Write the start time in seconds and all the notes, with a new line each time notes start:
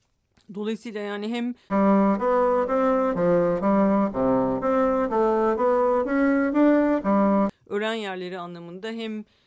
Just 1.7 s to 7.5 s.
1.70 G3
2.18 B3
2.67 C4
3.15 F3
3.60 G3
4.12 C3
4.61 C4
5.09 A3
5.56 B3
6.04 C#4
6.53 D4
7.03 G3